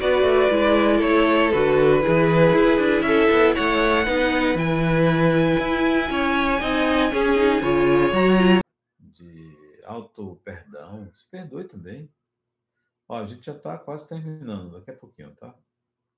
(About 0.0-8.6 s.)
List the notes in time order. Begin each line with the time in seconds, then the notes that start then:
0.00 B3 F#4 B4 D5
0.22 A3
0.50 G#3 E4
0.97 A3 A4 C#5
1.52 D3 F#4 B4
2.01 E4 G#4
2.07 E3
2.52 E4
2.78 D4
3.01 C#4 A4 E5
3.30 B3
3.54 A3 C#5 F#5
4.05 B3 D#4 B4
4.54 E3 E4 G#5
5.59 E4
6.10 C#4 C#5
6.60 C4 D#4 D#5
7.11 C#4 G#4
7.36 D#4
7.61 C#3 F4 C#5
8.11 F#3 F#4 A#5
8.38 F4